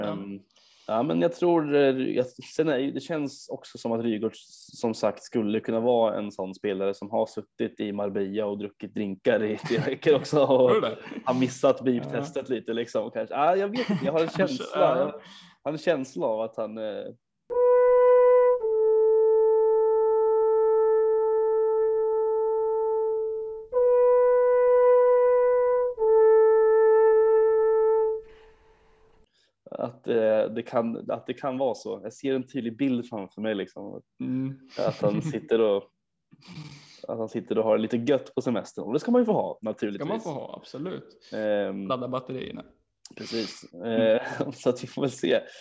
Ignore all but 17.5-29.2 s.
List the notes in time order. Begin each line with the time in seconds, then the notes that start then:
17.50 B4
18.60 A4
23.72 B4
25.98 A4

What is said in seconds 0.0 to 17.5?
Ehm, ja, men jag tror, eh, jag, sen är, det känns också som att Rygaard som sagt skulle kunna vara en sån spelare som har suttit i Marbella och druckit drinkar i tre veckor också och har missat beep-testet lite liksom. Kanske. Ah, jag vet inte, jag har en känsla, ja. jag har en känsla av att han eh,